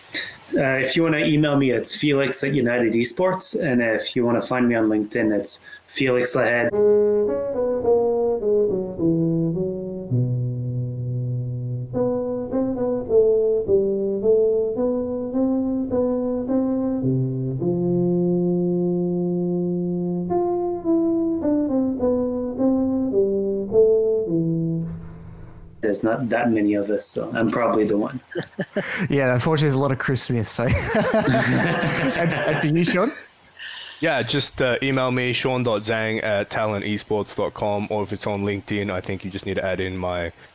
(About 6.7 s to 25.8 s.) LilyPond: \new Staff \with { instrumentName = "tuba" } { \time 4/4 \tempo 4 = 106 gis4 cis'8 b8 ais4 gis8 fis8 | e4 fis4 b,2~ | b,4~ b,16 b4 c'8 b8 a8.~ | a16 g4 a4 b4 c'8.~ |
c'16 b4 c'4 c4 f8.~ | f1 | f'4 e'4 d'8 c'8 b4 | c'4 g4 a4 e4 | }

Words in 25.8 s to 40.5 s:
There's not that many of us, so I'm probably the one. yeah, unfortunately, there's a lot of Chris Smith. So, and, and for you, Sean? Yeah, just uh, email me, sean.zhang at talonesports.com, or if it's on LinkedIn, I think you just need to add in my